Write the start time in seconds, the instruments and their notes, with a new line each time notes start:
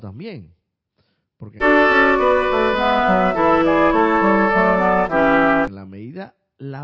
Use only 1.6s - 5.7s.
1.60 bassoon D4, clarinet F#4, oboe A4, flute D5
1.89 bassoon C#4
2.18 bassoon B3, oboe B4
2.51 bassoon A3
2.72 bassoon G#3, clarinet B3
2.78 flute E5
3.07 bassoon F#3
3.34 bassoon E3, clarinet E4, oboe A4
3.64 oboe G#4, flute D5
3.91 bassoon A3, oboe A4, flute C#5
4.21 bassoon G3
4.49 bassoon F#3, clarinet A3, flute D5
4.77 clarinet B3
5.08 bassoon E3, clarinet C#4, oboe G4, flute E5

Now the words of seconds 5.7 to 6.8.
en la medida, la